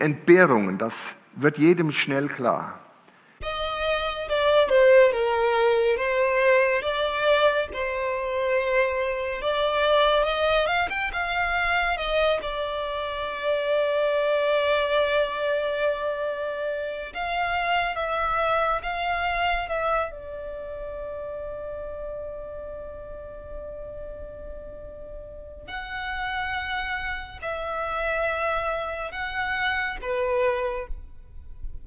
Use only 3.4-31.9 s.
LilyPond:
\new Staff \with { instrumentName = "violin" } { \time 4/4 \tempo 4 = 70 dis''4 d''8 c''8 ais'4 c''4 | d''4 c''2 d''4 | dis''8 f''16 g''16 f''4 dis''8 d''4.~ | d''1 |
f''4 e''4 f''4 e''8 d''8~ | d''1~ | d''2 fis''2 | e''2 fis''4 b'4 | }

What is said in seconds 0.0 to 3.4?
Entbehrungen. Das wird jedem schnell klar.